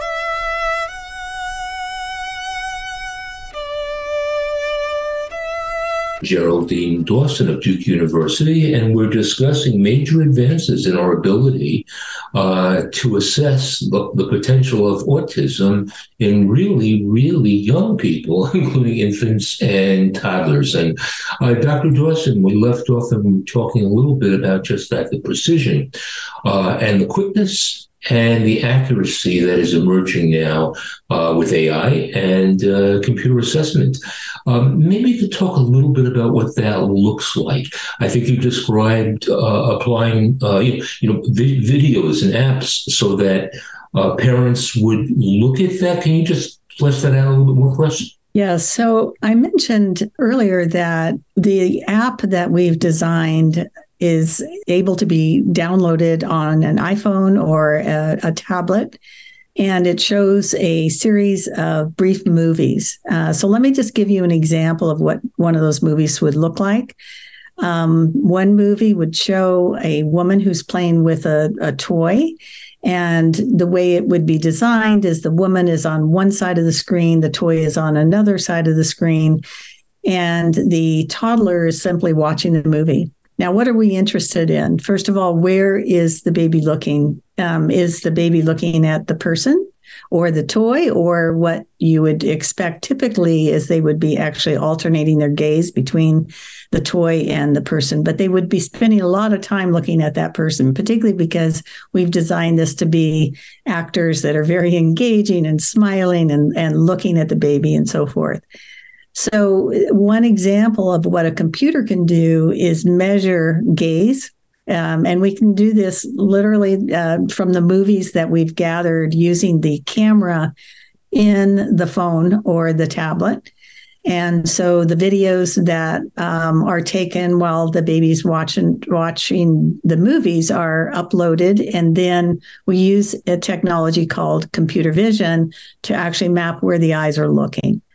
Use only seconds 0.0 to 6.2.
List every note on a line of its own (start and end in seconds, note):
0.00 0.87 E5
0.87 3.52 F#5
3.53 5.29 D5
5.31 6.19 E5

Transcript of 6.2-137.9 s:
Geraldine Dawson of Duke University, and we're discussing major advances in our ability uh, to assess the, the, potential of autism in really, really young people, including infants and toddlers. And uh, Dr. Dawson, we left off and we were talking a little bit about just that, the precision uh, and the quickness and the accuracy that is emerging now uh, with AI and uh, computer assessment. Um, maybe you could talk a little bit about what that looks like. I think you described uh, applying, uh, you, know, vi- videos and apps so that uh, parents would look at that. Can you just flesh that out a little bit more for us? Yeah, so I mentioned earlier that the app that we've designed is able to be downloaded on an iPhone or a, a tablet. And it shows a series of brief movies. Uh, so let me just give you an example of what one of those movies would look like. Um, one movie would show a woman who's playing with a, a toy, and the way it would be designed is the woman is on one side of the screen, the toy is on another side of the screen, and the toddler is simply watching the movie. Now, what are we interested in? First of all, where is the baby looking? Um, is the baby looking at the person or the toy, or what you would expect typically is they would be actually alternating their gaze between the toy and the person, but they would be spending a lot of time looking at that person, particularly because we've designed this to be actors that are very engaging and smiling and, and looking at the baby and so forth. So, one example of what a computer can do is measure gaze. Um, and we can do this literally uh, from the movies that we've gathered using the camera in the phone or the tablet. And so the videos that um, are taken while the baby's watching watching the movies are uploaded, and then we use a technology called computer vision to actually map where the eyes are looking.